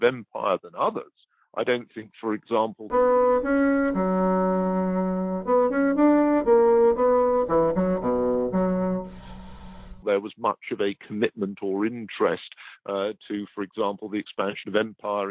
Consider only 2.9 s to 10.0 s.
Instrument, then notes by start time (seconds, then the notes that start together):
bassoon
2.90 B3
3.42 C#4
3.94 F#3
5.44 B3
5.69 C#4
5.95 D4
6.44 A#3
6.95 B3
7.48 E3
7.74 F#3
8.00 B2
8.52 F#3